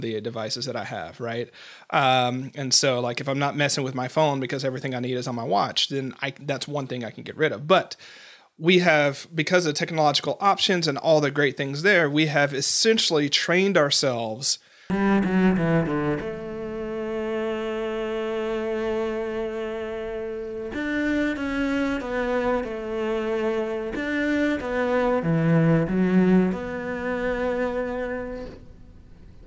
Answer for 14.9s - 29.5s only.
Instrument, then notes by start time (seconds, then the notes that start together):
cello
14.90 G3
15.24 F#3
15.56 E3
15.86 D3
16.20 A3
20.73 D4
21.36 C#4
22.01 B3
22.64 A3
23.95 D4
24.60 B3
25.22 E3
25.87 F#3
26.52 B3